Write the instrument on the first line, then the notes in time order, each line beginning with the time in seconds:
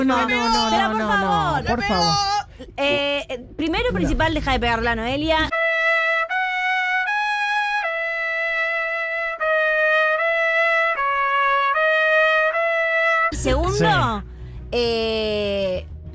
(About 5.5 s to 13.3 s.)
trumpet
5.51 E5
6.29 F#5
7.06 G#5
7.83 E5
9.39 D#5
10.17 E5
10.95 C#5
11.73 D#5
12.53 E5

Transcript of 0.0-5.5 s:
no, no, Pero no, por no, no, favor, no, por favor. Eh, eh, primero y principal, deja de pegarle a Noelia.